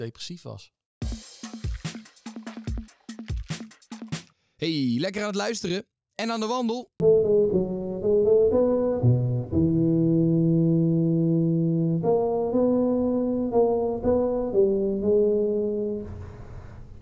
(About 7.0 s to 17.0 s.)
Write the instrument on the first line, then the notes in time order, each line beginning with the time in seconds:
tuba
7.00 A3
7.23 G#3
7.52 F#3
8.02 G#3
8.25 A3
8.51 B3
9.01 B2
9.52 E3
12.03 A#3
12.52 B3
13.51 A#3
14.03 B3
14.52 G3
15.01 G#3